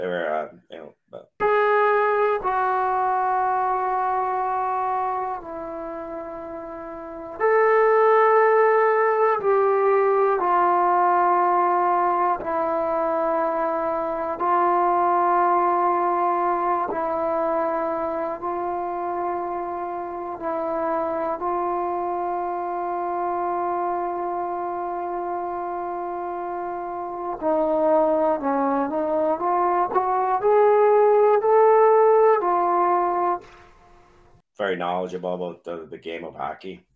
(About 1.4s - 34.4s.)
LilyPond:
\new Staff \with { instrumentName = "trombone" } { \time 4/4 \tempo 4 = 60 gis'4 fis'2. | e'2 a'2 | g'4 f'2 e'4~ | e'4 f'2~ f'8 e'8~ |
e'4 f'2 e'4 | f'1~ | f'2 dis'4 cis'8 dis'8 | f'8 fis'8 gis'4 a'4 f'4 | }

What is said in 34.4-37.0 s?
very knowledgeable about the, the game of hockey.